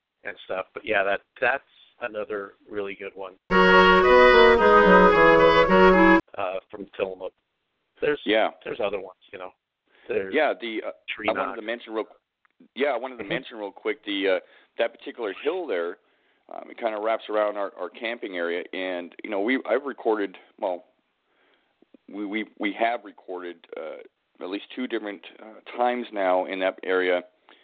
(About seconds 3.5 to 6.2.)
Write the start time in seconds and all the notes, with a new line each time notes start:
3.50 F#3 F#4 A#4 C#5
4.02 B3 B4 D#5
4.32 A#3
4.57 G#3 D#4 G#4 B4
4.84 F#3
5.11 E3 G#4 C#5
5.38 B4
5.67 F#3 F#4 A#4
5.92 E4 G#4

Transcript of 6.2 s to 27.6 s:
uh, from Tillamook. There's yeah, there's other ones, you know. There's yeah, the uh, tree I wanted to mention real. Yeah, I wanted to Mhm. mention real quick the uh, that particular hill there. Um, it kind of wraps around our, our camping area, and you know we I've recorded well, we we we have recorded uh, at least two different uh, times now in that area.